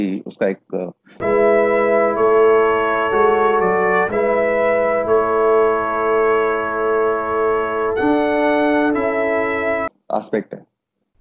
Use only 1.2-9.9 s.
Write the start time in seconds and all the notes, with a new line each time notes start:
1.20 G#3 E4 B4 E5
2.16 A3 A4 C#5
3.11 G#3 F#4
3.60 F#3 D5
4.08 G#3 E4 B4 E5
5.05 A3 A4 C#5
7.95 D4 F#5
8.93 C#4 E4 E5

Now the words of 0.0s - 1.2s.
ही उसका एक